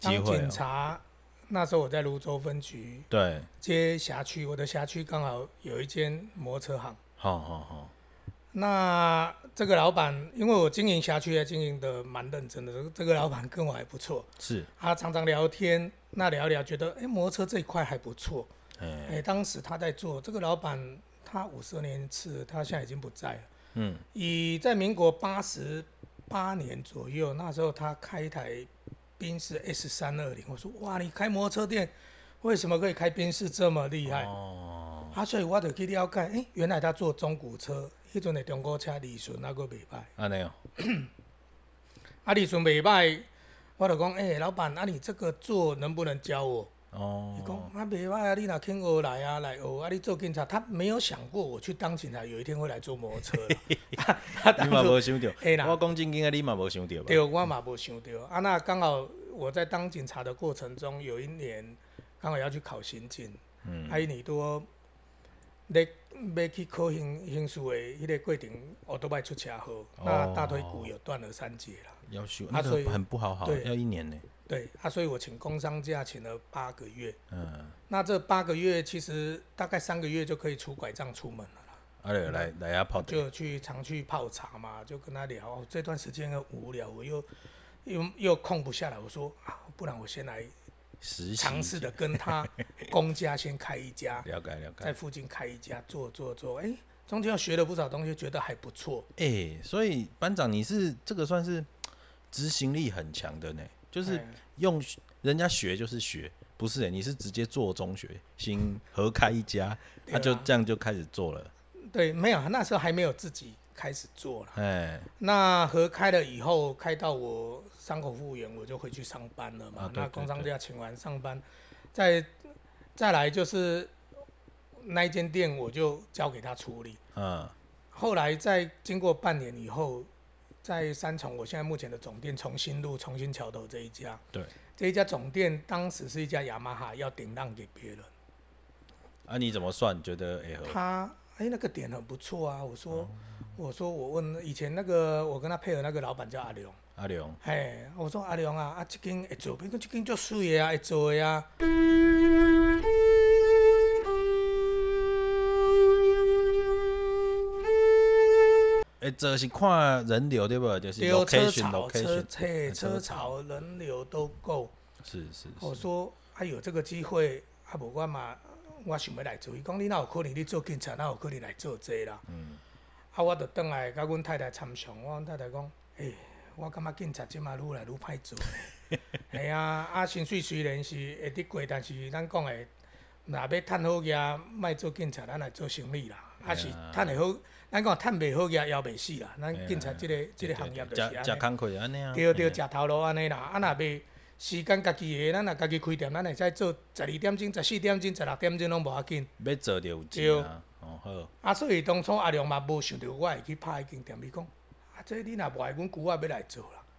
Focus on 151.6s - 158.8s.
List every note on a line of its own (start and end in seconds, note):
151.60 152.80 E4
152.83 154.03 A4
154.04 157.64 G4
157.64 158.83 A4